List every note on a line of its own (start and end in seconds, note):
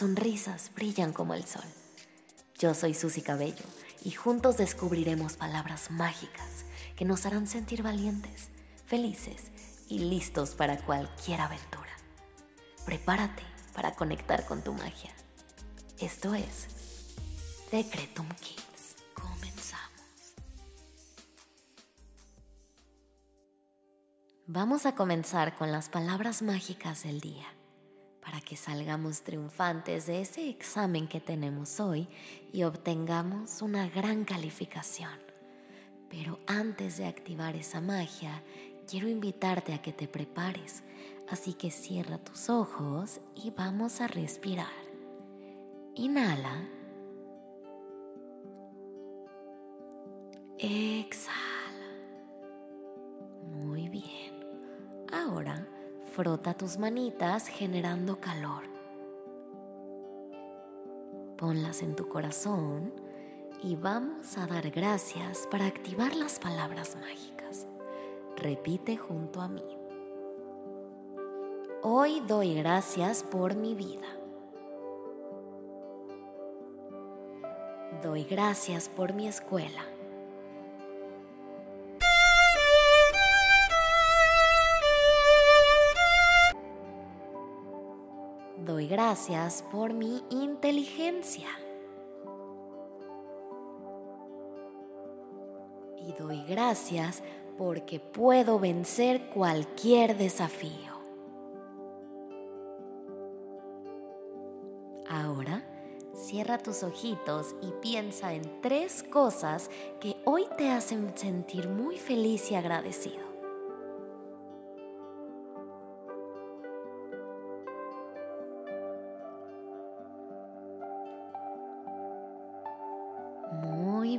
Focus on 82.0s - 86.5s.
82.01 82.55 F5
82.55 83.12 D5
83.12 83.69 G5
83.69 84.81 E5
84.81 85.94 D5
85.95 86.51 F5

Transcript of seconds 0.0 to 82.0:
sonrisas brillan como el sol. Yo soy Susy Cabello y juntos descubriremos palabras mágicas que nos harán sentir valientes, felices y listos para cualquier aventura. Prepárate para conectar con tu magia. Esto es Decretum Kids. Vamos a comenzar con las palabras mágicas del día para que salgamos triunfantes de ese examen que tenemos hoy y obtengamos una gran calificación. Pero antes de activar esa magia, quiero invitarte a que te prepares, así que cierra tus ojos y vamos a respirar. Inhala. Exhala. Frota tus manitas generando calor. Ponlas en tu corazón y vamos a dar gracias para activar las palabras mágicas. Repite junto a mí. Hoy doy gracias por mi vida. Doy gracias por mi escuela.